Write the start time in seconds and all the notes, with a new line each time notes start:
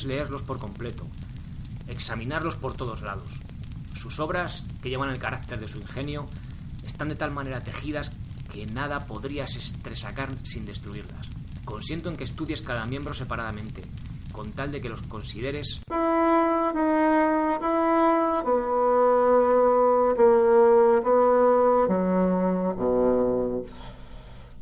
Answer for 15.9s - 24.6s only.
15.90 E4
16.73 D#4
17.60 E4
18.44 B3
20.16 A#3
21.02 B3
21.87 F#3
22.76 B2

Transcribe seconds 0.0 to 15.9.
es leerlos por completo, examinarlos por todos lados. Sus obras, que llevan el carácter de su ingenio, están de tal manera tejidas que nada podrías estresacar sin destruirlas. Consiento en que estudies cada miembro separadamente, con tal de que los consideres